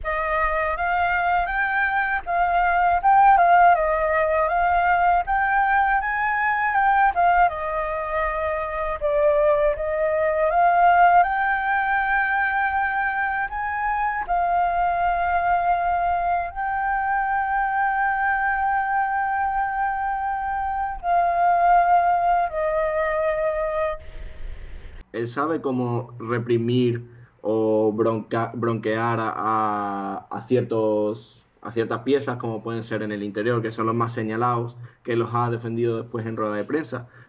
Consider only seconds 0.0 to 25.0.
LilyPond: \new Staff \with { instrumentName = "flute" } { \time 4/4 \tempo 4 = 80 dis''4 f''4 g''4 f''4 | g''8 f''8 dis''4 f''4 g''4 | gis''4 g''8 f''8 dis''2 | d''4 dis''4 f''4 g''4~ |
g''2 gis''4 f''4~ | f''2 g''2~ | g''1 | f''2 dis''2 | }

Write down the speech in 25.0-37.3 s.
Él sabe cómo reprimir o bronquear a, ciertos, a ciertas piezas, como pueden ser en el interior, que son los más señalados, que los ha defendido después en rueda de prensa.